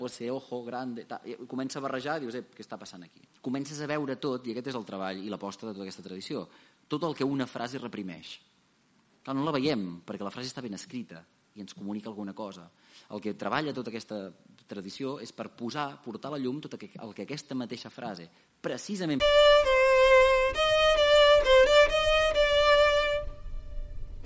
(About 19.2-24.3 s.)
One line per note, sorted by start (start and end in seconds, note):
19.20 19.64 D5
19.64 20.53 C5
20.54 20.96 D#5
20.96 21.41 D5
21.44 21.66 C5
21.66 21.88 D5
21.89 22.34 D#5
22.34 23.24 D5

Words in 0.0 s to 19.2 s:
pues ese ojo grande, ta, i comença a barrejar i dius, eh, què està passant aquí? Comences a veure tot, i aquest és el treball i l'aposta de tota aquesta tradició, tot el que una frase reprimeix. Clar, no la veiem, perquè la frase està ben escrita, i ens comunica alguna cosa. El que treballa tota aquesta tradició és per posar, portar a la llum tot el que aquesta mateixa frase, precisament